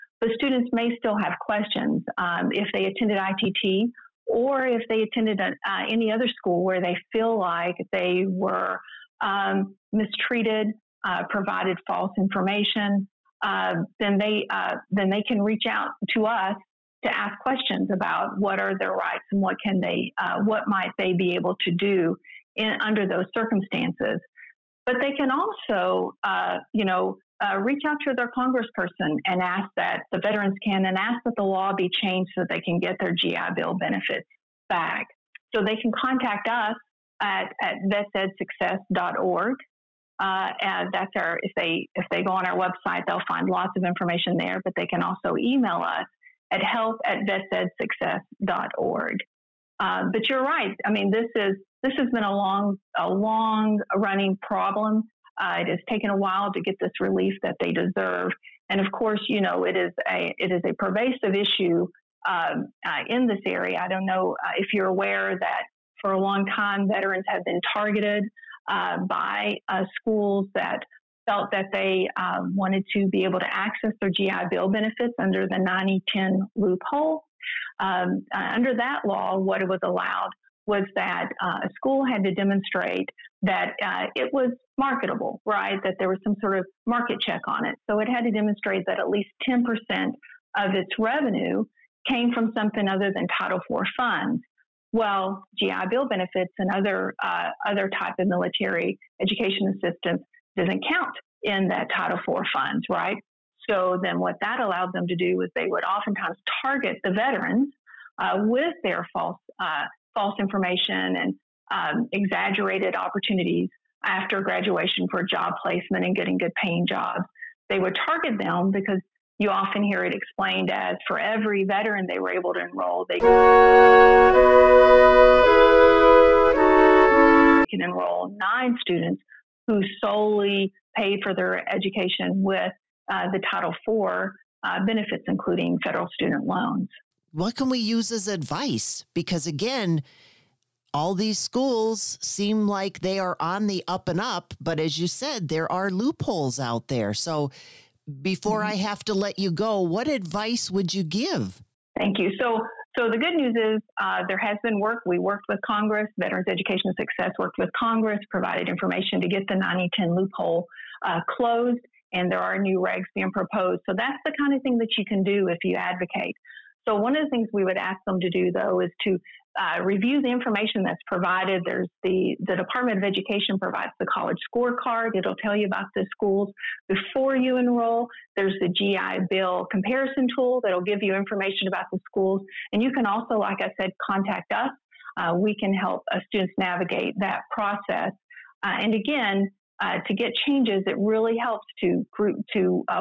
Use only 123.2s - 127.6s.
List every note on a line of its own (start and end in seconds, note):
123.20 124.31 A#3
123.20 125.42 F#4
123.20 124.32 C#5
123.20 124.33 F#5
124.32 125.43 B3
124.32 126.55 B4
124.32 125.43 D#5
125.42 126.54 E4
125.42 126.54 G#4
125.42 126.52 B4
126.52 127.10 D#4
126.52 127.11 F#4
126.52 127.65 A4
126.52 127.63 C#5
127.10 127.65 C#4
127.10 127.65 E4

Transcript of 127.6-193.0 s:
can enroll nine students who solely paid for their education with uh, the Title IV uh, benefits, including federal student loans. What can we use as advice? Because again, all these schools seem like they are on the up and up, but as you said, there are loopholes out there. So before mm-hmm. I have to let you go, what advice would you give? Thank you. So so the good news is uh, there has been work. We worked with Congress. Veterans Education Success worked with Congress, provided information to get the 9010 loophole uh, closed, and there are new regs being proposed. So that's the kind of thing that you can do if you advocate. So one of the things we would ask them to do, though, is to uh, review the information that's provided. There's the, the Department of Education provides the college scorecard. It'll tell you about the schools before you enroll. There's the GI Bill comparison tool that'll give you information about the schools. And you can also, like I said, contact us. Uh, we can help uh, students navigate that process. Uh, and again, uh, to get changes, it really helps to group to